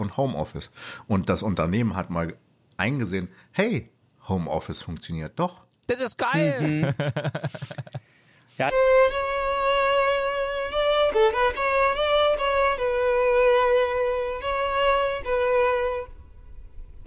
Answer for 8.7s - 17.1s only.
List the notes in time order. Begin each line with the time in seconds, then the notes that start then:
8.70 C5
9.11 C#5
10.71 D5
11.13 A4
11.33 B4
11.56 C#5
11.95 D5
12.38 C#5
12.78 B4
14.41 C#5
15.24 B4